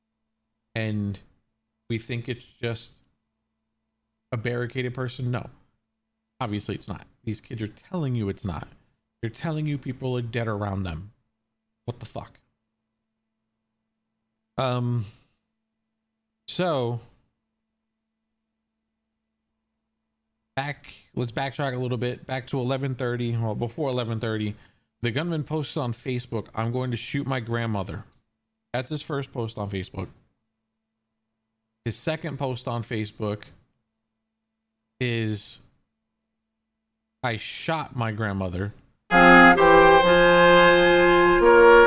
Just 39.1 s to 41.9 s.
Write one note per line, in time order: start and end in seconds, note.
39.10 39.56 F3
39.10 39.54 C4
39.10 39.54 G#4
39.10 39.57 F5
39.54 40.02 E3
39.54 40.01 G4
39.54 41.42 C5
39.54 40.05 G5
40.02 41.39 F3
40.02 41.87 F4
40.02 41.43 G#5
41.39 41.86 A#3
41.39 41.87 A#4
41.39 41.87 C#5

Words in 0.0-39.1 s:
and we think it's just a barricaded person? No. Obviously, it's not. These kids are telling you it's not. They're telling you people are dead around them. What the fuck? Um, so back, let's backtrack a little bit. Back to 11:30. Well, before 11:30, the gunman posted on Facebook, "I'm going to shoot my grandmother." That's his first post on Facebook. His second post on Facebook is I shot my grandmother.